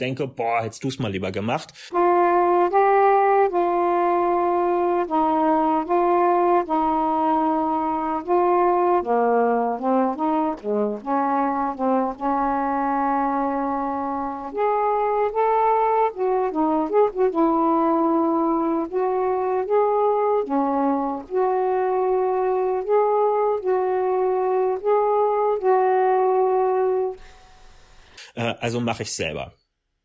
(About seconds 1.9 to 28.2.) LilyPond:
\new Staff \with { instrumentName = "saxophone" } { \time 4/4 \tempo 4 = 76 f'4 g'4 f'2 | dis'4 f'4 dis'2 | f'4 ais4 c'8 dis'8 gis8 cis'8~ | cis'8 c'8 cis'2. |
gis'4 a'4 fis'8 dis'8 gis'16 fis'16 e'8~ | e'4. fis'4 gis'4 cis'8~ | cis'8 fis'2 gis'4 fis'8~ | fis'4 gis'4 fis'2 | }